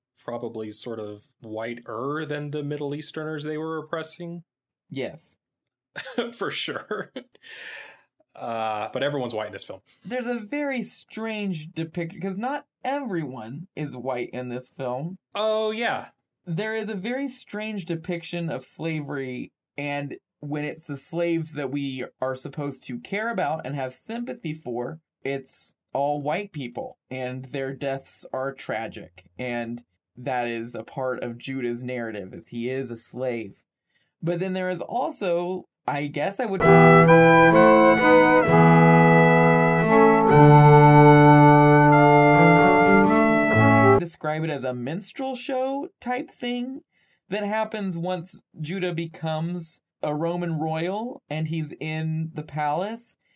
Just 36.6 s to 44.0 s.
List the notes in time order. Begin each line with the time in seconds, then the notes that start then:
36.60 E3 B3 G4 E5
37.05 E4 B4 G5
37.51 A3 C5 F#5
37.98 B3 D#4 B4
38.41 E3 B3 G#4 E5
39.82 A3 C#4 A4
40.29 D3 D4 F#5
41.91 F5
42.35 E3
42.61 F#3
42.84 G3
43.04 A3 E5
43.53 A2 C#4
43.78 G4